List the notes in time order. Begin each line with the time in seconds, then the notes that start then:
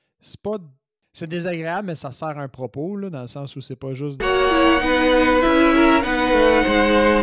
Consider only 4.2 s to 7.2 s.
4.20 A#3 F#4 C#5 F#5
4.50 E4
4.79 B3 D#4 B4
5.40 C#4 E4 E5
5.75 A#4
6.02 B3 D#4 B4 F#5
6.32 A3
6.63 G#3 C5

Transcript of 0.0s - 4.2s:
c'est pas. C'est désagréable, mais ça sert un propos, là, dans le sens où c'est pas juste